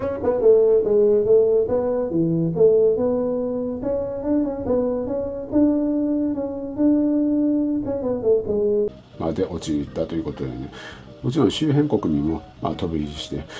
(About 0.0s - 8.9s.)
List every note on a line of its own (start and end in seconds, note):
0.00 0.19 C#4
0.23 0.41 B3
0.41 0.83 A3
0.84 1.25 G#3
1.25 1.67 A3
1.68 2.10 B3
2.10 2.52 E3
2.55 2.96 A3
2.96 3.81 B3
3.82 4.23 C#4
4.23 4.44 D4
4.44 4.65 C#4
4.66 5.06 B3
5.06 5.49 C#4
5.51 6.34 D4
6.34 6.76 C#4
6.76 7.82 D4
7.85 8.02 C#4
8.02 8.22 B3
8.22 8.43 A3
8.47 8.88 G#3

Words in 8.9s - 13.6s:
まで陥ったということでねもちろん周辺国にも、まあ、飛び火して